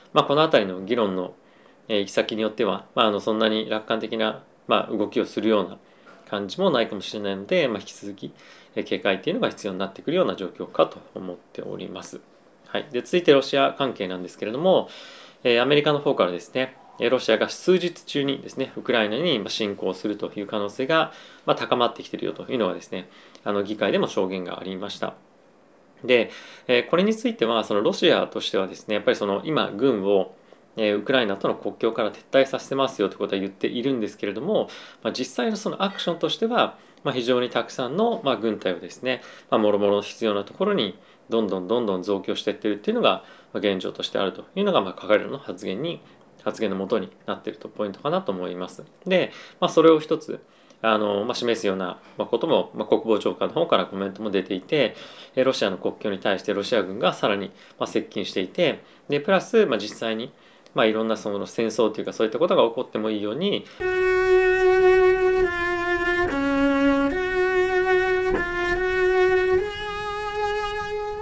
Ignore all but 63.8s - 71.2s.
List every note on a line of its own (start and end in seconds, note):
63.80 65.44 F#4
65.44 66.26 F4
66.30 67.10 C#4
67.10 68.34 F#4
68.36 68.76 F4
68.76 69.58 F#4
69.58 71.21 G#4